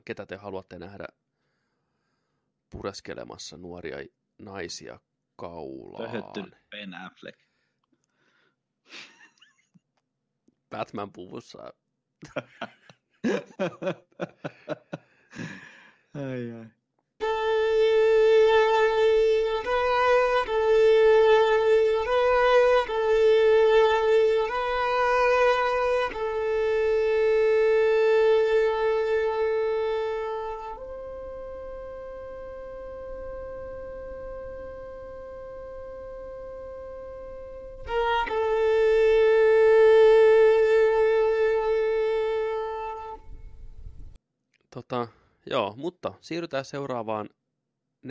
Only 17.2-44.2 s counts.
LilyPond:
\new Staff \with { instrumentName = "violin" } { \time 4/4 \tempo 4 = 74 a'2. b'4 | a'2 b'4 a'4~ | a'4 b'2 a'4~ | a'1~ |
a'8. c''2.~ c''16~ | c''1~ | c''4. ais'8 a'2~ | a'1 | }